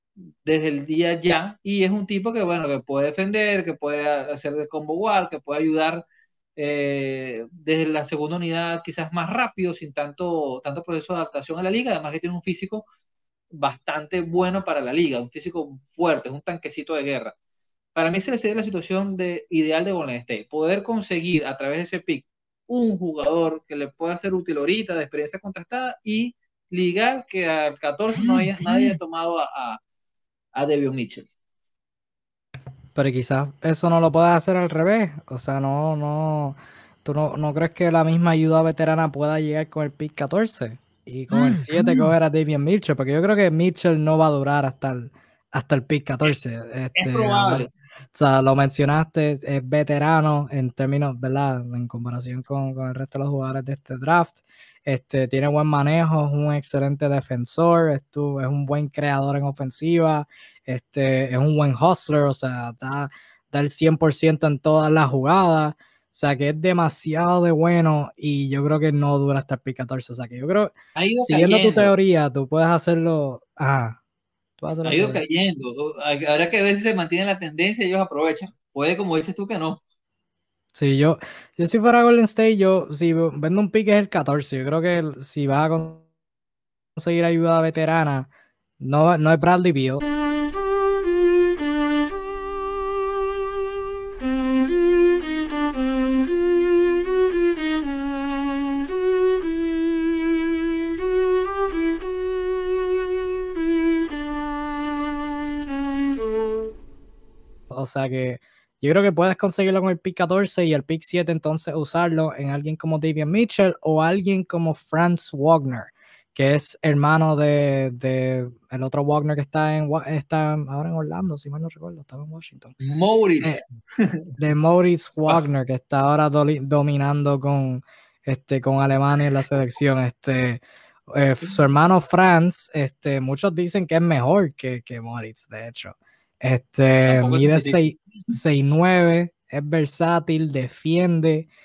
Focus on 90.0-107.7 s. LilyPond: \new Staff \with { instrumentName = "viola" } { \time 4/4 \tempo 4 = 115 d'4 g'4 f'4 d'4 | g'1 | c'4 f'4 dis'8 d'8 c'4 | f'4. fis'8 f'8 dis'8 cis'4~ |
cis'4 fis'4 e'2~ | e'4 fis'4 g'8 e'8 fis'4~ | fis'2 e'4 d'4~ | d'2 cis'4 a4 | }